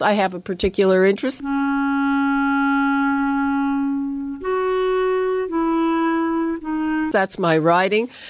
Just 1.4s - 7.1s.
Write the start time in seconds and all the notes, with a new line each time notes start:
1.40 C#4
4.40 F#4
5.48 E4
6.61 D#4